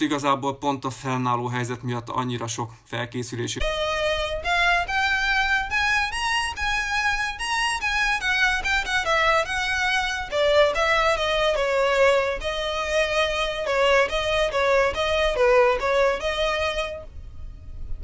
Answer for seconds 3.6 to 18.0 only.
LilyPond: \new Staff \with { instrumentName = "violin" } { \time 4/4 \tempo 4 = 143 dis''2 f''4 g''4~ | g''4 gis''4 ais''4 gis''4~ | gis''4 ais''4 gis''4 fis''4 | g''8 fis''8 e''4 fis''2 |
d''4 e''4 dis''4 cis''4~ | cis''4 dis''2. | cis''4 dis''4 cis''4 dis''4 | b'4 cis''4 dis''2 | }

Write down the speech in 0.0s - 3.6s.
igazából pont a fennálló helyzet miatt annyira sok felkészülési